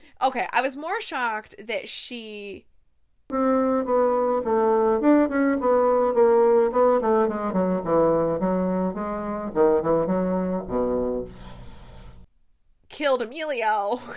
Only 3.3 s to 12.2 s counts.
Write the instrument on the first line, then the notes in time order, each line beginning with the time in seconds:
bassoon
3.30 C4
3.85 B3
4.44 A3
5.00 D4
5.29 C#4
5.60 B3
6.14 A#3
6.72 B3
7.01 A3
7.28 G#3
7.52 F#3
7.84 E3
8.39 F#3
8.94 G#3
9.54 D#3
9.82 E3
10.06 F#3
10.67 B2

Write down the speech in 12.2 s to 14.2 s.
killed Emilio